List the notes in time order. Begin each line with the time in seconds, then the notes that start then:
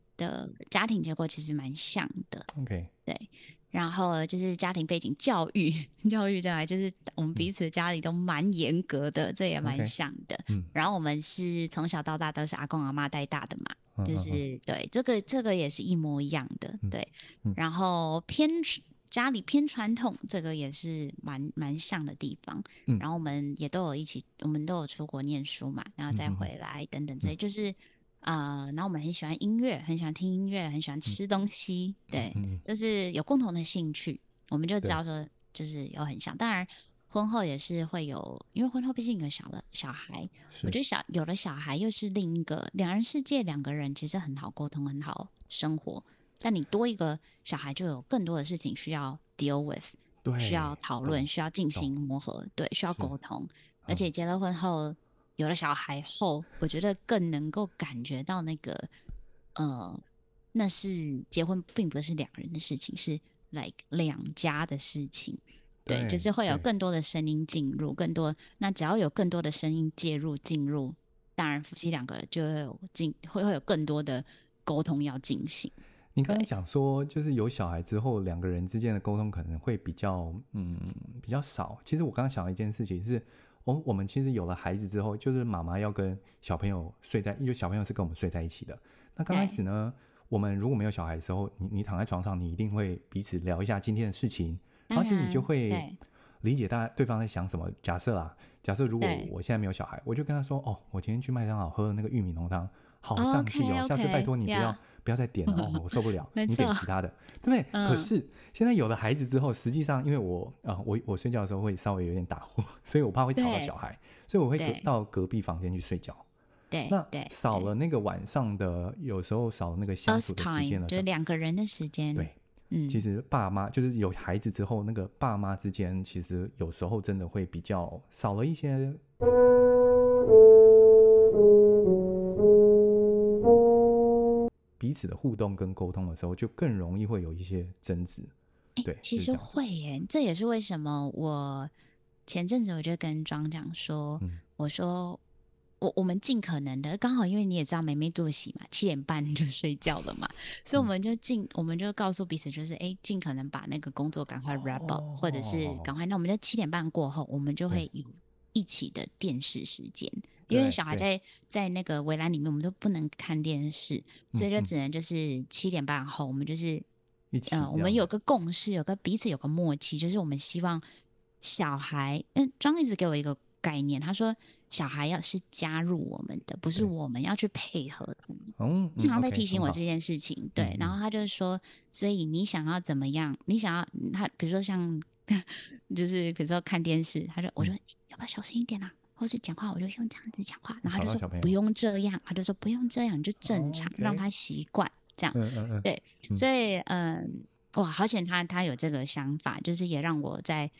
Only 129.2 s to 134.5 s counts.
129.21 B3
130.27 A3
131.32 G#3
131.84 F#3
132.37 G#3
133.43 A#3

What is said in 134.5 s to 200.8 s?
彼此的互动跟沟通的时候，就更容易会有一些争执。对，其实会耶，这也是为什么我前阵子我就跟庄讲说，嗯、我说。我我们尽可能的，刚好因为你也知道，梅梅作息嘛，七点半 就睡觉了嘛，所以我们就尽，我们就告诉彼此，就是哎，尽可能把那个工作赶快 wrap up，或者是赶快，那我们就七点半过后，我们就会有 一起的电视时间，因为小孩在在那个围栏里面，我们都不能看电视，所以就只能就是七点半后，我们就是呃，我们有个共识，有个彼此有个默契，就是我们希望小孩，嗯，庄一直给我一个。概念，他说小孩要是加入我们的，不是我们要去配合他们。嗯，经常在提醒我这件事情。对，然后他就说，所以你想要怎么样？你想要他，比如说像，就是比如说看电视，他说，我说要不要小声一点啊？或是讲话，我就用这样子讲话。然后他就说不用这样，他就说不用这样，你就正常，让他习惯这样。嗯嗯嗯。对，所以嗯，哇，好险他他有这个想法，就是也让我在。